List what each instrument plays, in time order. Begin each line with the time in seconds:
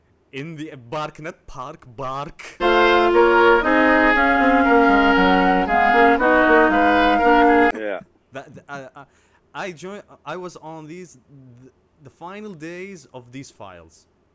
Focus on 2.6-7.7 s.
2.60 bassoon A3, clarinet F4, oboe C5, flute F5
3.12 bassoon A#3, oboe A#4, flute C#5
3.61 bassoon C4, clarinet D#4, oboe G#4, flute D#5
4.13 bassoon C#4, clarinet C#4, flute F5
4.39 bassoon C4
4.64 bassoon A#3, oboe A#4
4.88 bassoon G#3
5.14 bassoon F#3, flute F#5
5.66 bassoon G#3, clarinet B3, oboe G#4, flute F5
5.92 bassoon A#3, clarinet C#4
6.17 bassoon B3, clarinet D#4, oboe F#4, flute D#5
6.47 bassoon A#3
6.68 bassoon G#3, oboe B4, flute F5
7.18 bassoon A#3, clarinet D4, oboe A#4
7.47 oboe G#4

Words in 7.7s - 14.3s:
Yeah. that th- I, I, joined. I was on these th- the final days of these files.